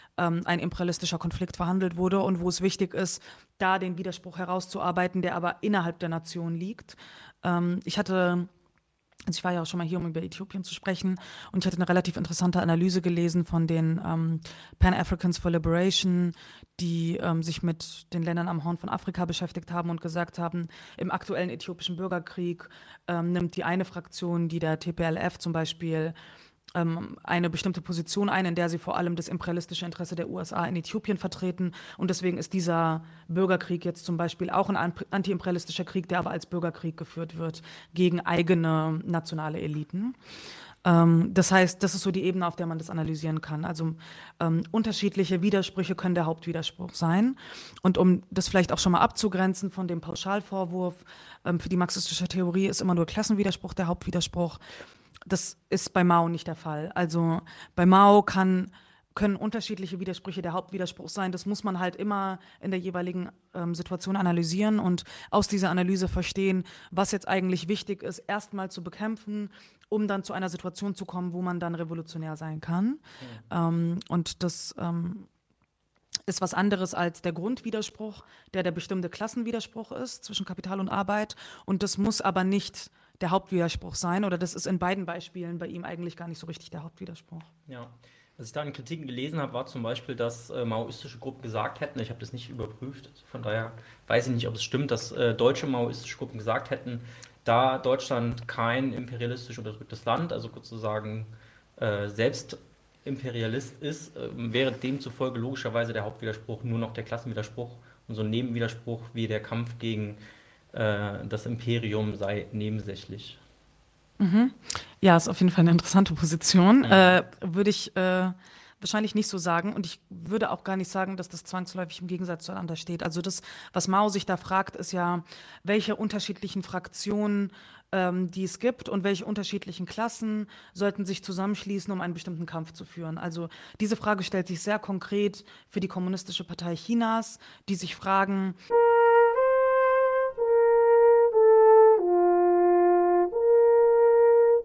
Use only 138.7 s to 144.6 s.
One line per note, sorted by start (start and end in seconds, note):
138.70 139.34 A#4
139.34 140.33 C5
140.37 141.32 A#4
141.32 141.98 A4
141.98 143.29 F4
143.32 144.63 A#4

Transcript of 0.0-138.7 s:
ähm, ein imperialistischer Konflikt verhandelt wurde und wo es wichtig ist, da den Widerspruch herauszuarbeiten, der aber innerhalb der Nation liegt. Ähm, ich hatte also ich war ja auch schon mal hier, um über Äthiopien zu sprechen, und ich hatte eine relativ interessante Analyse gelesen von den ähm, Pan-Africans for Liberation, die ähm, sich mit den Ländern am Horn von Afrika beschäftigt haben und gesagt haben, im aktuellen äthiopischen Bürgerkrieg ähm, nimmt die eine Fraktion, die der TPLF zum Beispiel eine bestimmte Position ein, in der sie vor allem das imperialistische Interesse der USA in Äthiopien vertreten. Und deswegen ist dieser Bürgerkrieg jetzt zum Beispiel auch ein antiimperialistischer Krieg, der aber als Bürgerkrieg geführt wird gegen eigene nationale Eliten. Ähm, das heißt, das ist so die Ebene, auf der man das analysieren kann. Also ähm, unterschiedliche Widersprüche können der Hauptwiderspruch sein. Und um das vielleicht auch schon mal abzugrenzen von dem Pauschalvorwurf, ähm, für die marxistische Theorie ist immer nur Klassenwiderspruch der Hauptwiderspruch das ist bei Mao nicht der Fall. Also bei Mao kann, können unterschiedliche Widersprüche der Hauptwiderspruch sein. Das muss man halt immer in der jeweiligen ähm, Situation analysieren und aus dieser Analyse verstehen, was jetzt eigentlich wichtig ist, erstmal zu bekämpfen, um dann zu einer Situation zu kommen, wo man dann revolutionär sein kann. Mhm. Ähm, und das ähm, ist was anderes als der Grundwiderspruch, der der bestimmte Klassenwiderspruch ist zwischen Kapital und Arbeit. Und das muss aber nicht der Hauptwiderspruch sein. Oder das ist in beiden Beispielen bei ihm eigentlich gar nicht so richtig der Hauptwiderspruch. Ja. Was ich da in Kritiken gelesen habe, war zum Beispiel, dass äh, maoistische Gruppen gesagt hätten, ich habe das nicht überprüft, von daher weiß ich nicht, ob es stimmt, dass äh, deutsche maoistische Gruppen gesagt hätten, da Deutschland kein imperialistisch unterdrücktes Land, also sozusagen äh, selbst Imperialist ist, äh, wäre demzufolge logischerweise der Hauptwiderspruch nur noch der Klassenwiderspruch und so ein Nebenwiderspruch wie der Kampf gegen äh, das Imperium sei nebensächlich. Mhm. Ja, ist auf jeden Fall eine interessante Position. Mhm. Äh, würde ich äh, wahrscheinlich nicht so sagen. Und ich würde auch gar nicht sagen, dass das zwangsläufig im Gegensatz zueinander steht. Also das, was Mao sich da fragt, ist ja, welche unterschiedlichen Fraktionen ähm, die es gibt und welche unterschiedlichen Klassen sollten sich zusammenschließen, um einen bestimmten Kampf zu führen. Also diese Frage stellt sich sehr konkret für die Kommunistische Partei Chinas, die sich fragen,